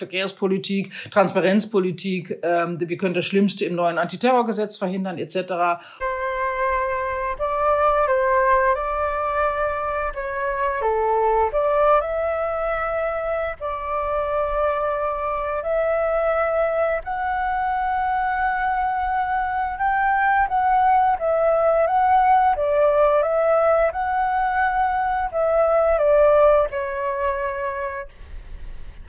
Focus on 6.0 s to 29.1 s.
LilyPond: \new Staff \with { instrumentName = "flute" } { \time 4/4 \tempo 4 = 87 c''2 d''4 c''4 | d''2 cis''4 a'4 | d''8. e''2~ e''16 d''4~ | d''2 e''2 |
fis''1 | g''4 fis''4 e''4 fis''4 | d''4 e''4 fis''2 | e''4 d''4 cis''2 | }